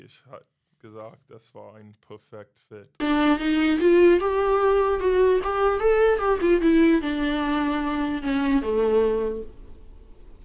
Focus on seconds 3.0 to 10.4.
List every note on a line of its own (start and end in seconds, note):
3.00 3.38 D4
3.38 3.79 D#4
3.79 4.20 F4
4.20 5.00 G4
5.00 5.40 F#4
5.43 5.79 G4
5.79 6.18 A4
6.18 6.38 G4
6.41 6.61 F4
6.61 7.01 E4
7.01 8.22 D4
8.22 8.62 C#4
8.62 9.42 A3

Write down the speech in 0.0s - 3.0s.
ich gesagt, es war ein perfekt Fit.